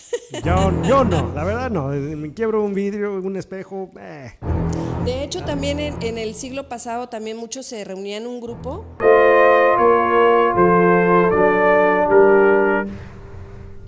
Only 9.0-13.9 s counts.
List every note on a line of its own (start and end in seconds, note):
9.00 9.77 A3
9.00 11.32 F4
9.00 9.77 C5
9.00 9.77 D#5
9.77 10.54 A#3
9.77 10.54 A#4
9.77 10.54 C#5
10.54 11.31 F3
10.54 12.06 A4
10.54 11.30 C5
11.30 12.08 F#3
11.30 12.86 D4
11.30 12.07 D5
12.06 12.87 G3
12.06 12.83 G4
12.06 12.87 A#4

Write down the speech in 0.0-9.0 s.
Yo, yo no, la verdad no. Me quiebro un vidrio, un espejo. eh. De hecho, también en, en el siglo pasado también muchos se reunían en un grupo,